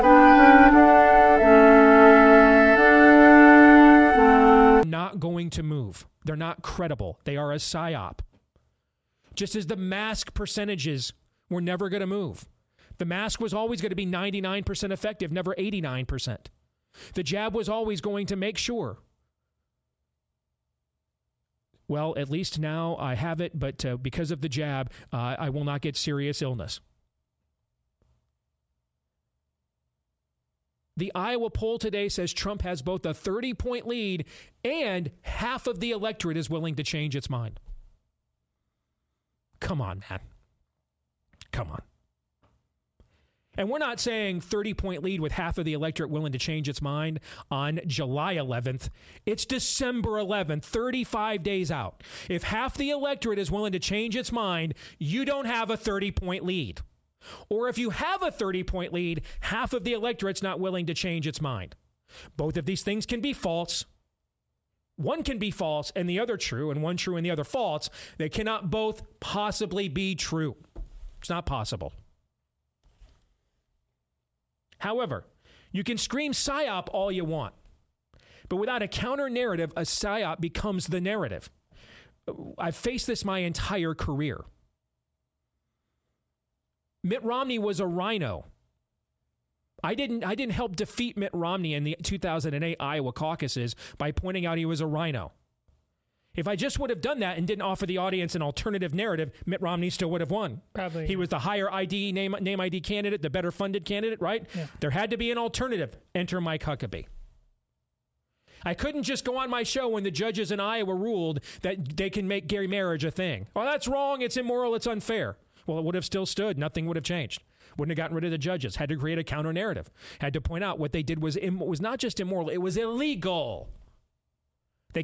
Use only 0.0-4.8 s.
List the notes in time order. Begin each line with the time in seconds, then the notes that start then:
0.00 B3 D4 B4 G5
0.35 C#4
0.72 D4 A4 F#5
1.37 A3 C#4 E5
2.75 D4 F#5
4.13 A3 C4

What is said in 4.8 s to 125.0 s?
not going to move. They're not credible. They are a psyop. Just as the mask percentages were never going to move. The mask was always going to be 99% effective, never 89%. The jab was always going to make sure. Well, at least now I have it, but uh, because of the jab, uh, I will not get serious illness. The Iowa poll today says Trump has both a 30 point lead and half of the electorate is willing to change its mind. Come on, man. Come on. And we're not saying 30 point lead with half of the electorate willing to change its mind on July 11th. It's December 11th, 35 days out. If half the electorate is willing to change its mind, you don't have a 30 point lead. Or if you have a 30 point lead, half of the electorate's not willing to change its mind. Both of these things can be false. One can be false and the other true, and one true and the other false. They cannot both possibly be true. It's not possible. However, you can scream PSYOP all you want, but without a counter narrative, a PSYOP becomes the narrative. I've faced this my entire career. Mitt Romney was a RINO. I didn't I didn't help defeat Mitt Romney in the 2008 Iowa caucuses by pointing out he was a RINO. If I just would have done that and didn't offer the audience an alternative narrative, Mitt Romney still would have won. Probably. He was the higher ID name name ID candidate, the better funded candidate, right? Yeah. There had to be an alternative. Enter Mike Huckabee. I couldn't just go on my show when the judges in Iowa ruled that they can make gay marriage a thing. Oh, that's wrong. It's immoral. It's unfair. Well, it would have still stood. Nothing would have changed. Wouldn't have gotten rid of the judges. Had to create a counter narrative. Had to point out what they did was Im- was not just immoral. It was illegal. They